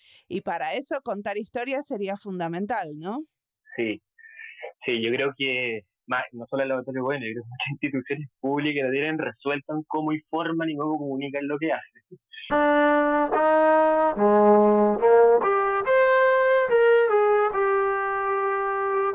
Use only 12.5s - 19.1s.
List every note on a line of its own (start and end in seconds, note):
12.50 13.31 D4
13.34 14.16 D#4
14.16 14.99 G#3
14.99 15.41 A#3
15.42 15.84 G4
15.85 16.68 C5
16.69 17.09 A#4
17.09 17.50 G#4
17.53 19.14 G4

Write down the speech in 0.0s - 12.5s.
Y para eso contar historias sería fundamental, ¿no? Sí, sí, yo creo que no solo el laboratorio bueno, creo que muchas instituciones públicas lo tienen resuelto en cómo informan y cómo comunican lo que hacen.